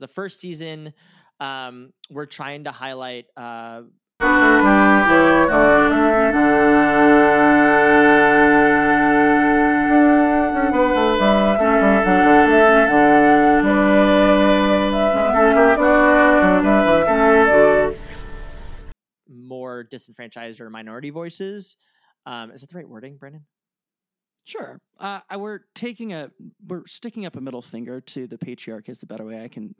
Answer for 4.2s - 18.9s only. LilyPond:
<<
  \new Staff \with { instrumentName = "flute" } { \time 4/4 \tempo 4 = 140 b'2 cis''4 d''4 | e''4 fis''2.~ | fis''1~ | fis''1~ |
fis''16 e''2 fis''4 e''8.~ | e''16 fis''4.~ fis''16 d''2~ | d''4 e''2 d''4~ | d''4 e''2 d''4 | }
  \new Staff \with { instrumentName = "oboe" } { \time 4/4 fis'4 g'2 fis'4 | a'1~ | a'1~ | a'2.~ a'16 b'8.~ |
b'4~ b'16 a'2~ a'8.~ | a'2 b'2~ | b'2 a'8 g'8 fis'4~ | fis'4 b'4 a'2 | }
  \new Staff \with { instrumentName = "clarinet" } { \time 4/4 d'2 e'4 a8 d'8~ | d'8 cis'8 d'2.~ | d'1~ | d'1~ |
d'4~ d'16 cis'4 d'4. cis'16~ | cis'16 d'2.~ d'8.~ | d'4. cis'16 b16 cis'4 d'4~ | d'2 cis'4 fis'4 | }
  \new Staff \with { instrumentName = "bassoon" } { \time 4/4 b8 a8 g4 e4 d4 | a4 d2.~ | d1~ | d4~ d16 d'4. cis'8 b8 a16~ |
a16 g4 a8 g8 fis8 d8 a8.~ | a16 d4.~ d16 g2~ | g4. gis8 a8 ais8 b4~ | b8 fis8 g8 e8 a4 d4 | }
>>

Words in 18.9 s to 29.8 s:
more disenfranchised or minority voices. Um, is that the right wording, Brandon? Sure. Uh, we're taking a we're sticking up a middle finger to the patriarch is the better way I can